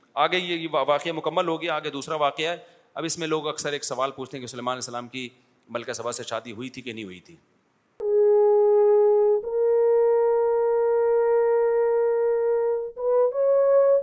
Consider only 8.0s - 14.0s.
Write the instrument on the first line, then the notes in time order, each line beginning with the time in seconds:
horn
8.00 G#4
9.42 A#4
12.96 B4
13.31 C#5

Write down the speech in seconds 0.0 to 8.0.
آگے یہ واقعہ مکمل ہو گیا آگے دوسرا واقعہ ہے اب اس میں لوگ اکثر ایک سوال پوچھتے ہیں کہ سلمان علیہ السلام کی ملکہ سبا سے شادی ہوئی تھی کہ نہیں ہوئی تھی